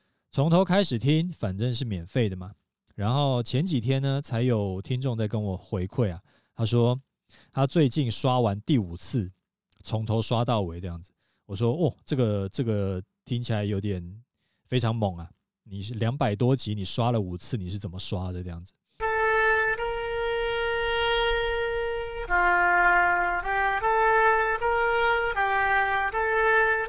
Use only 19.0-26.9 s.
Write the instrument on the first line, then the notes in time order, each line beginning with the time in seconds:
oboe
19.00 A4
19.78 A#4
22.28 F4
23.43 G4
23.81 A4
24.60 A#4
25.35 G4
26.12 A4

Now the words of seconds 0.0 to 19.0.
从头开始听，反正是免费的嘛。然后前几天呢，才有听众在跟我回馈啊，他说他最近刷完第五次，从头刷到尾这样子。我说哦，这个这个听起来有点非常猛啊！你是两百多集，你刷了五次，你是怎么刷的这样子？